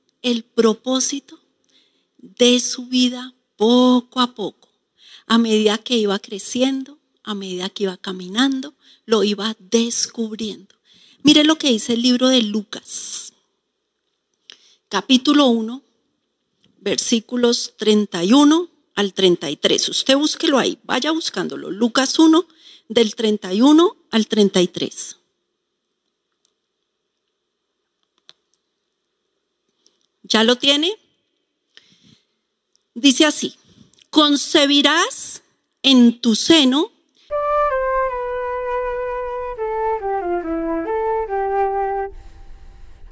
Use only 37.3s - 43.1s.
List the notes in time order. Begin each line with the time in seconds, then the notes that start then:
37.30 D5
37.70 C5
38.09 B4
39.57 A4
40.00 G4
40.21 F4
40.43 E4
40.85 A4
41.27 G4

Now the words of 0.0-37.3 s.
el propósito de su vida poco a poco, a medida que iba creciendo, a medida que iba caminando, lo iba descubriendo. Mire lo que dice el libro de Lucas, capítulo 1, versículos 31 al 33. Usted búsquelo ahí, vaya buscándolo. Lucas 1, del 31 al 33. ¿Ya lo tiene? Dice así, concebirás en tu seno